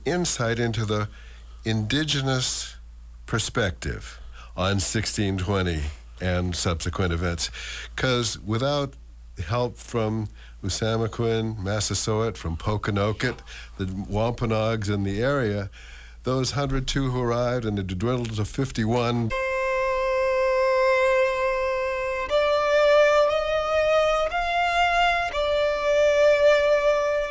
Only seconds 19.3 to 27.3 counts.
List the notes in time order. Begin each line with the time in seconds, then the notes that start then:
19.30 C5
22.29 D5
23.29 D#5
24.30 F5
25.32 D5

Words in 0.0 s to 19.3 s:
insight into the indigenous perspective on 1620 and subsequent events. Because without help from Usamaquin, Massasoit, from Pokanoket, the Wampanoags in the area, those 102 who arrived and it dwindled to 51